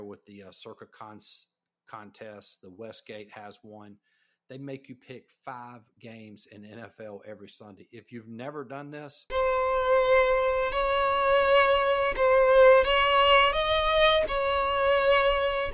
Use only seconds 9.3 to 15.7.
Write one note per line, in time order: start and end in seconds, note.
9.30 10.72 C5
10.72 12.14 C#5
12.16 12.84 C5
12.84 13.52 C#5
13.52 14.24 D#5
14.28 15.71 C#5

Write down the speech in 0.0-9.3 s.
with the uh, Circa cons- contest, the Westgate has one. They make you pick five games in NFL every Sunday. If you've never done this